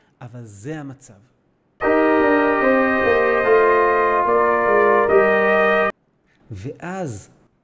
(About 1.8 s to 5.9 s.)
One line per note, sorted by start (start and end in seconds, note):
1.80 2.21 D#4
1.80 3.44 G4
1.80 2.62 A#4
1.80 4.25 D#5
2.21 2.60 D4
2.60 3.02 C4
2.60 4.27 C5
3.04 3.44 A#3
3.44 4.25 A3
3.44 5.08 F4
4.25 4.66 A#3
4.25 5.90 A#4
4.25 5.08 D5
4.66 5.07 G#3
5.08 5.90 G3
5.08 5.90 G4
5.08 5.90 D#5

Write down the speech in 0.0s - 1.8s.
אבל זה המצב.